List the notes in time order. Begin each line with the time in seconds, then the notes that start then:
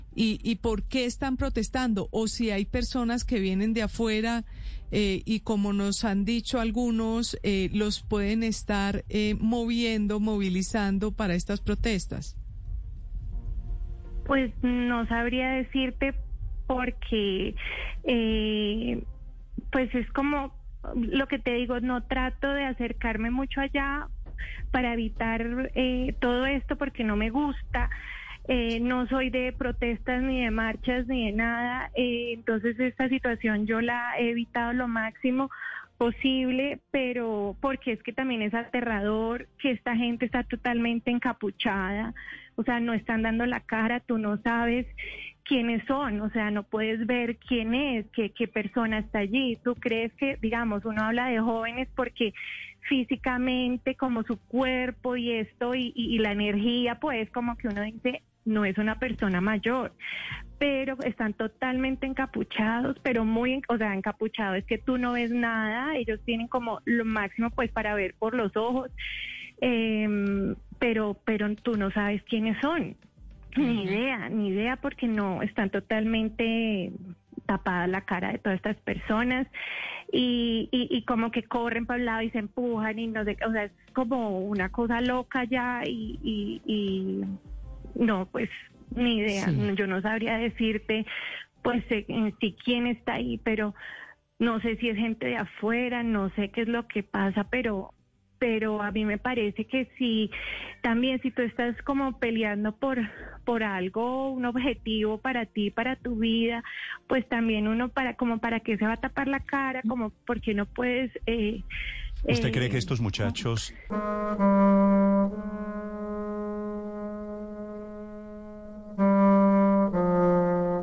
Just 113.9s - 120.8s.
113.90 G#3
114.37 G3
115.28 G#3
118.97 G3
119.92 F3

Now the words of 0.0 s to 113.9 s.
y, por qué están protestando? O si hay personas que vienen de afuera eh, y como nos han dicho algunos, eh, los pueden estar eh, moviendo, movilizando para estas protestas? Pues no sabría decirte porque, eh, pues es como lo que te digo, no trato de acercarme mucho allá para evitar eh, todo esto porque no me gusta. Eh, no soy de protestas ni de marchas ni de nada, eh, entonces esta situación yo la he evitado lo máximo posible, pero porque es que también es aterrador que esta gente está totalmente encapuchada, o sea, no están dando la cara, tú no sabes quiénes son, o sea, no puedes ver quién es, qué, qué persona está allí. Tú crees que, digamos, uno habla de jóvenes porque físicamente, como su cuerpo y esto y, y, la energía, pues como que uno dice, no es una persona mayor, pero están totalmente encapuchados, pero muy, o sea, encapuchados. Es que tú no ves nada, ellos tienen como lo máximo pues para ver por los ojos, eh, pero, pero tú no sabes quiénes son, ni idea, ni idea porque no, están totalmente tapada la cara de todas estas personas y, y, y como que corren para un lado y se empujan y no sé, o sea, es como una cosa loca ya y, y, y no, pues ni idea. Sí. Yo no sabría decirte, pues, eh, en sí quién está ahí, pero no sé si es gente de afuera, no sé qué es lo que pasa, pero pero a mí me parece que si también si tú estás como peleando por por algo un objetivo para ti para tu vida pues también uno para como para qué se va a tapar la cara como porque no puedes eh, ¿Usted eh, cree que estos muchachos,